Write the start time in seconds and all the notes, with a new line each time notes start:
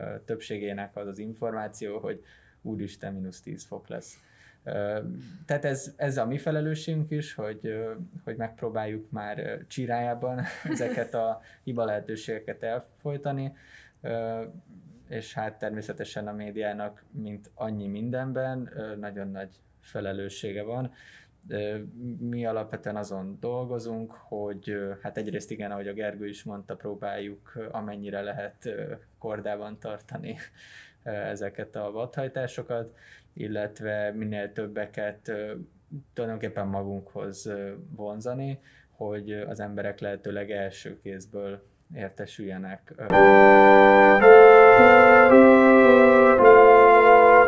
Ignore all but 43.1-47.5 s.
43.10 G3 D4 B4 G5
44.19 A3 A4 C5 F5
44.77 B3
45.29 C4 G4 E5
45.84 B3
46.37 A3 F4 F5
46.93 B4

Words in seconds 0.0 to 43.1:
többségének az az információ, hogy úristen, mínusz 10 fok lesz. Tehát ez, ez a mi felelősségünk is, hogy, hogy megpróbáljuk már csirájában ezeket a hiba lehetőségeket elfolytani, és hát természetesen a médiának, mint annyi mindenben, nagyon nagy felelőssége van. Mi alapvetően azon dolgozunk, hogy hát egyrészt igen, ahogy a Gergő is mondta, próbáljuk amennyire lehet kordában tartani ezeket a vadhajtásokat, illetve minél többeket tulajdonképpen magunkhoz vonzani, hogy az emberek lehetőleg első kézből értesüljenek